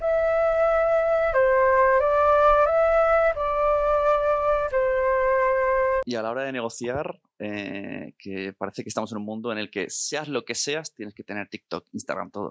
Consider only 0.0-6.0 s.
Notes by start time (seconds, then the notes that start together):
0.00 E5
1.33 C5
2.00 D5
2.66 E5
3.35 D5
4.71 C5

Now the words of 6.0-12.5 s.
Y a la hora de negociar, eh, que parece que estamos en un mundo en el que seas lo que seas, tienes que tener TikTok, Instagram, todo.